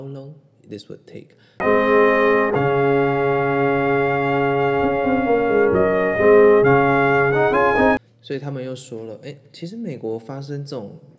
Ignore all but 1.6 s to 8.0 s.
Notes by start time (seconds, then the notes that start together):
1.60 G#3 C4 G#4 D#5
2.54 C#3 C#4 F5
4.82 C#4
5.04 C4
5.26 A#3 A#4
5.48 G#3
5.71 F#3 D#5
6.18 G#3 C4 G#4
6.62 C#3 C#4 F5
7.32 D#4 F#5
7.51 C#4 F4 G#5
7.76 C4 D#4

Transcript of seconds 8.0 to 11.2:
所以他们又说了，诶，其实美国发生这种